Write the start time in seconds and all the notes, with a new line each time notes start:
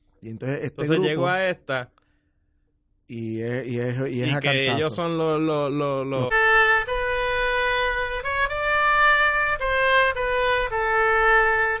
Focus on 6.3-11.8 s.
6.30 A4
6.87 B4
8.23 C#5
8.48 D5
9.59 C5
10.15 B4
10.71 A4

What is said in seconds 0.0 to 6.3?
Y entonces este Entonces grupo, llego a esta y es, y es, y y, es a que ellos son los, los, los, Los